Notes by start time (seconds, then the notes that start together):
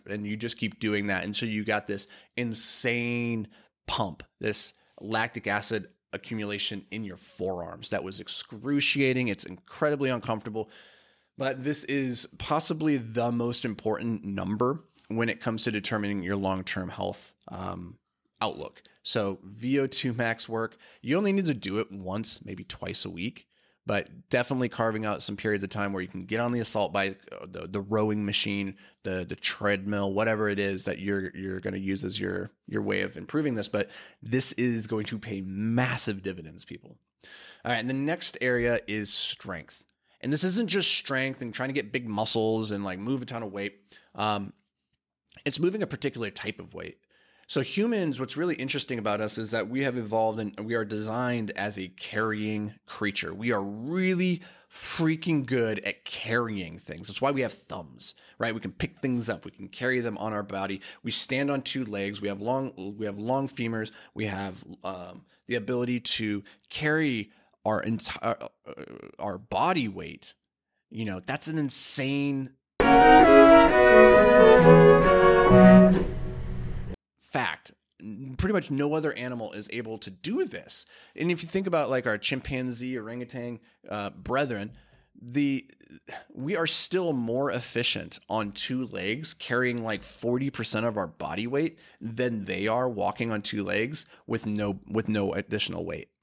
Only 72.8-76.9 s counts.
72.80 A#3 C#4 A#4 F#5
73.00 C4 D#4
73.22 C#4 E4 G#4 E5
73.49 A#4
73.68 B3 F#4 B4 D#5
73.90 A3
74.12 G#3 B3
74.36 F#3 A4
74.59 E3 G#4 C#5
75.01 F#3 A#3 F#4
75.48 B2 F#3 D#5